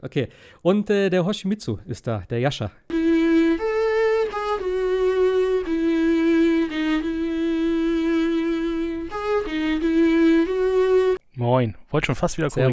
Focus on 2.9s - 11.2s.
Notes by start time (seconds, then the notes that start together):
2.90 E4
3.58 A4
4.31 G#4
4.59 F#4
5.66 E4
6.70 D#4
7.01 E4
9.10 G#4
9.46 D#4
9.81 E4
10.46 F#4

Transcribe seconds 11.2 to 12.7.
Moin. Wollte schon fast wieder Servus.